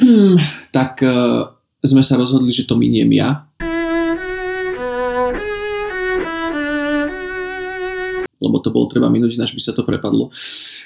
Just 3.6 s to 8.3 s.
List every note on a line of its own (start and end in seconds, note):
3.60 4.16 E4
4.16 4.74 F#4
4.75 5.33 B3
5.37 5.90 G#4
5.90 6.19 F#4
6.23 6.52 E4
6.52 7.08 D4
7.08 8.24 F#4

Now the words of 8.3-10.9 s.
lebo to bolo treba minúť, až by sa to prepadlo.